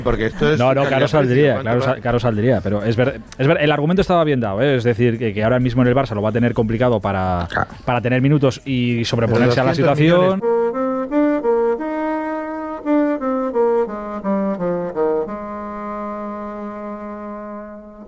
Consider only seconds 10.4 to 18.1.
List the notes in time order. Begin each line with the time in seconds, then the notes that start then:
10.40 A#3
10.72 C4
11.10 D4
11.41 A#3
11.77 D#4
12.84 D4
13.19 C4
13.52 A#3
13.86 G#3
14.22 G3
14.57 F3
14.93 D#3
15.26 G#3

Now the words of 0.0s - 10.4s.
Porque esto es. No, no, claro saldría, ¿Cuánto claro, pa- sal- claro saldría, pero es ver, es ver, el argumento estaba bien dado, ¿eh? es decir, que, que ahora mismo en el Barça lo va a tener complicado para, para tener minutos y sobreponerse a la 200 millones situación.